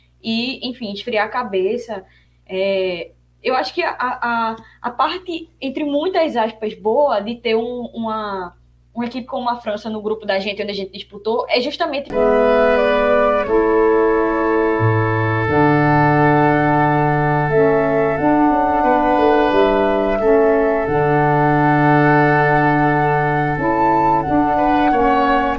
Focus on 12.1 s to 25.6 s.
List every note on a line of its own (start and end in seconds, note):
12.10 13.45 G#3
12.10 13.45 B3
12.10 13.46 B4
12.10 12.77 E5
12.77 13.43 D5
13.43 14.79 A3
13.43 15.46 E4
13.43 18.83 A4
13.43 15.45 C#5
14.79 15.46 A2
15.46 17.48 D3
15.46 17.48 D4
15.46 17.50 F#5
17.48 18.16 A3
17.48 18.17 C#4
17.48 18.17 E5
18.17 20.19 D4
18.17 18.49 D4
18.17 19.52 F#5
18.49 18.83 C#4
18.83 19.17 B3
18.83 20.18 B4
19.17 19.51 A3
19.51 20.19 G3
19.51 20.86 E5
20.19 20.86 A3
20.19 20.87 C#4
20.19 24.57 A4
20.86 23.57 D3
20.86 23.56 D4
20.86 23.56 F#5
23.56 24.25 C#4
23.56 24.23 E4
23.56 24.21 A5
24.21 24.92 D4
24.21 25.56 F#5
24.27 24.91 D4
24.57 24.90 B4
24.91 25.58 A#3
24.91 25.58 C#4
24.91 25.58 C#5